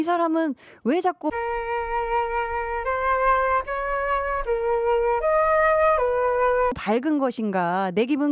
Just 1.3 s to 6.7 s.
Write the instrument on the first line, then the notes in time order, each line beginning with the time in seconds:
flute
1.31 A#4
2.84 C5
3.66 C#5
4.45 A#4
5.20 D#5
5.98 B4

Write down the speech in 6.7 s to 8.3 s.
밝은 것인가? 내 기분